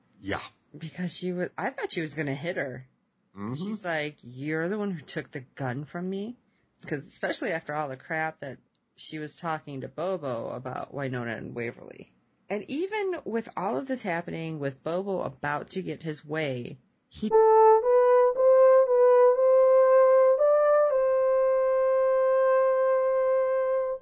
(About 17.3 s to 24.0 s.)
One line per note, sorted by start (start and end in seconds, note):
17.30 17.82 A4
17.82 18.34 B4
18.35 18.87 C5
18.87 19.35 B4
19.35 20.38 C5
20.38 20.90 D5
20.90 24.00 C5